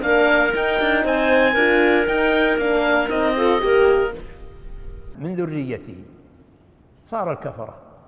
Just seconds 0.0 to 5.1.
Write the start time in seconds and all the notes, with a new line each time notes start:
0.00 A#3 D4 A#4 F5
0.51 D#4 G5
0.80 D4
1.03 C4 C5 G#5
1.53 D4 F4 A#4
2.05 D#4 G5
2.57 A#3 D4 F5
3.09 C4 D#4 D#5
3.36 F4 A4
3.59 A#3 G4 A#4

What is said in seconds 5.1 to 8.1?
من ذريته. صار الكفرة